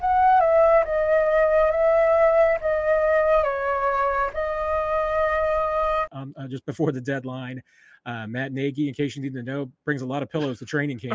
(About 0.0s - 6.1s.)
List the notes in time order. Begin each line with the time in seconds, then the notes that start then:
0.00 F#5
0.40 E5
0.84 D#5
1.71 E5
2.60 D#5
3.43 C#5
4.33 D#5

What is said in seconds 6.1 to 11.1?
um, uh, just before the deadline. Uh, Matt Nagy, in case you need to know, brings a lot of pillows to training camp.